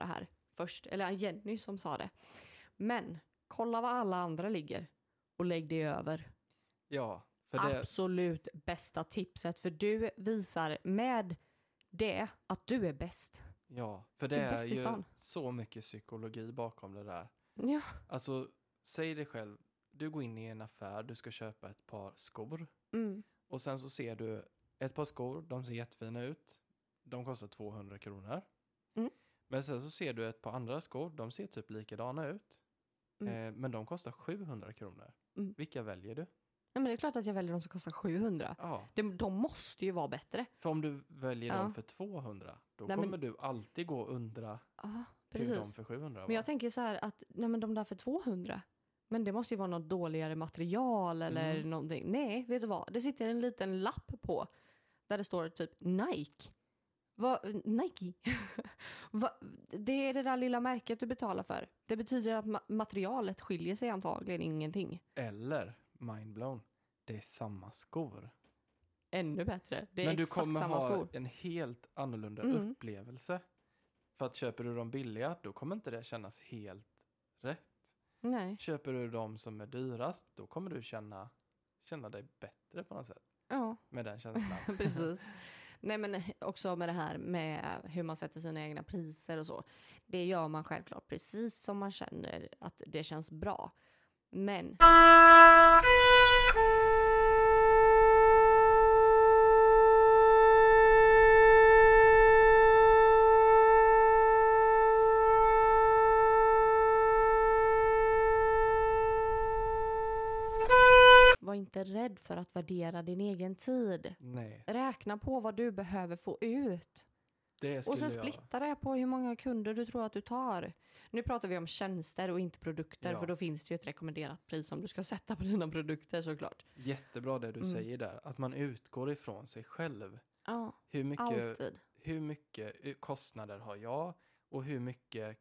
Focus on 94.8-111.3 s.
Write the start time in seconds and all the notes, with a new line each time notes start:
94.80 E4
95.82 B4
96.54 A4
110.68 B4